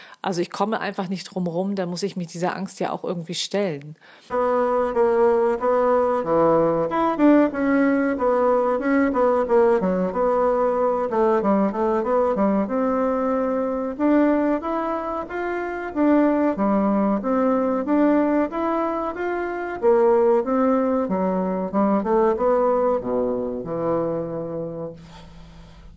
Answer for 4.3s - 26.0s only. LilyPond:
\new Staff \with { instrumentName = "bassoon" } { \time 4/4 \tempo 4 = 93 b4 ais4 b4 e4 | e'8 d'8 cis'4 b4 cis'8 b8 | ais8 fis8 b4. a8 g8 a8 | b8 g8 c'2 d'4 |
e'4 f'4 d'4 g4 | c'4 d'4 e'4 f'4 | ais4 c'4 fis4 g8 a8 | b4 b,4 e2 | }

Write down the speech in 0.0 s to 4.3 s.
Also ich komme einfach nicht drum rum, dann muss ich mich dieser Angst ja auch irgendwie stellen.